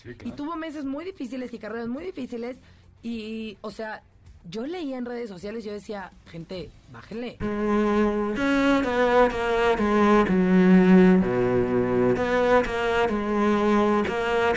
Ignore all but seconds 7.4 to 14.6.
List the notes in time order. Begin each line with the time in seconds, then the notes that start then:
7.40 G#3
8.36 C#4
8.83 B3
9.30 A#3
9.78 G#3
10.28 F#3
11.21 B2
12.16 B3
12.65 A#3
13.08 G#3
14.07 A#3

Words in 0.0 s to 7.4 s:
Sí, claro. Y tuvo meses muy difíciles y carreras muy difíciles. Y, o sea, yo leía en redes sociales, yo decía, gente, bájenle.